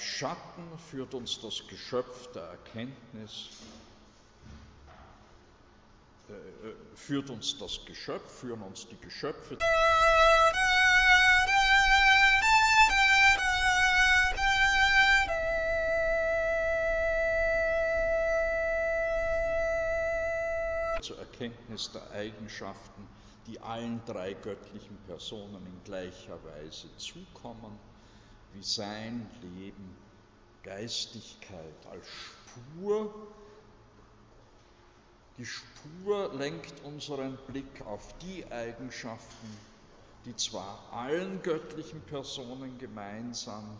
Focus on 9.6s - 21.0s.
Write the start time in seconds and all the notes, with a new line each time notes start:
9.60 E5
10.53 F#5
11.47 G5
12.42 A5
12.89 G5
13.37 F#5
14.36 G5
15.28 E5